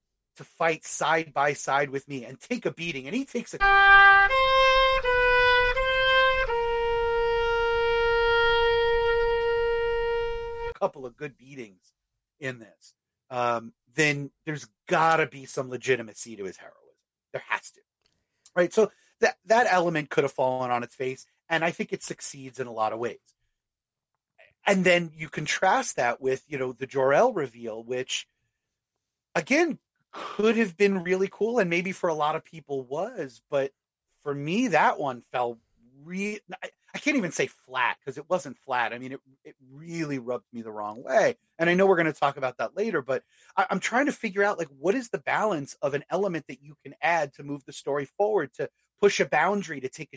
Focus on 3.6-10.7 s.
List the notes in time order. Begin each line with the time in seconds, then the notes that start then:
3.60 G4
4.29 C5
5.03 B4
5.75 C5
6.47 A#4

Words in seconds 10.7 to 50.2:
couple of good beatings in this, um, then there's got to be some legitimacy to his heroism. There has to, right? So that that element could have fallen on its face, and I think it succeeds in a lot of ways. And then you contrast that with you know the Jor El reveal, which again could have been really cool and maybe for a lot of people was but for me that one fell re I, I can't even say flat because it wasn't flat. I mean it, it really rubbed me the wrong way and i know we're going to talk about that later but I, i'm trying to figure out like what is the balance of an element that you can add to move the story forward to push a boundary to take a